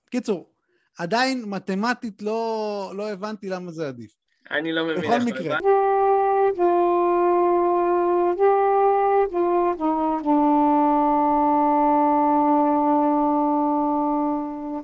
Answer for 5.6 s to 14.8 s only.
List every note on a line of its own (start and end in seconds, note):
5.60 6.52 G4
6.53 8.35 F4
8.35 9.27 G4
9.28 9.75 F4
9.76 10.21 D#4
10.21 14.82 D4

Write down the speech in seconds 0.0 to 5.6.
קיצור, עדיין מתמטית לא, לא הבנתי למה זה עדיף. אני לא מבין איך לא מקרה.